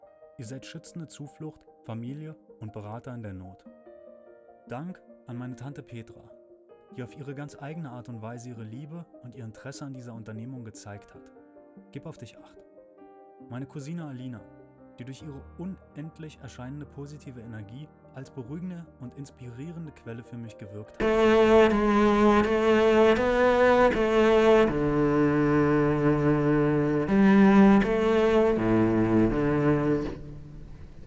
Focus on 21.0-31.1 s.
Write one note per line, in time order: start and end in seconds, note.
21.00 21.71 A3
21.71 22.44 G#3
22.44 23.16 A3
23.16 23.91 B3
23.94 24.68 A3
24.68 27.07 D3
27.07 27.81 G3
27.83 28.57 A3
28.57 29.30 A2
29.30 30.04 D3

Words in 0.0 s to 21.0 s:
Ihr seid schützende Zuflucht, Familie und Berater in der Not. Dank an meine Tante Petra, die auf ihre ganz eigene Art und Weise ihre Liebe und ihr Interesse an dieser Unternehmung gezeigt hat. Gib auf dich acht. Meine Cousine Alina, die durch ihre unendlich erscheinende positive Energie als beruhigende und inspirierende Quelle für mich gewirkt